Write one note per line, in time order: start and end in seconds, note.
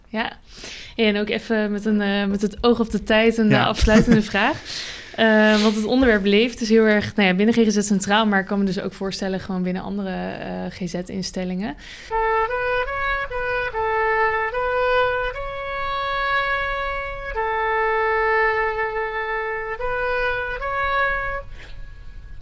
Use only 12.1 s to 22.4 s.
12.10 12.48 A4
12.48 12.86 B4
12.86 13.26 C#5
13.30 13.71 B4
13.73 14.52 A4
14.52 15.33 B4
15.34 17.34 C#5
17.34 19.78 A4
19.79 20.60 B4
20.60 21.41 C#5